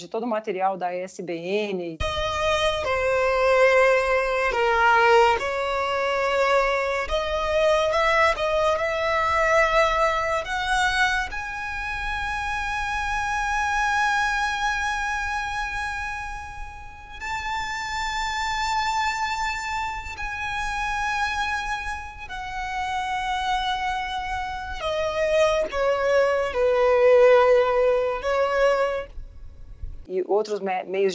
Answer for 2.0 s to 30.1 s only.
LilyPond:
\new Staff \with { instrumentName = "violin" } { \time 4/4 \tempo 4 = 71 dis''4 c''2 ais'4 | cis''2 dis''4 e''8 dis''8 | e''2 fis''4 gis''4~ | gis''1~ |
gis''2 a''2~ | a''4. gis''2~ gis''8 | fis''2. dis''4 | cis''4 b'2 cis''4 | }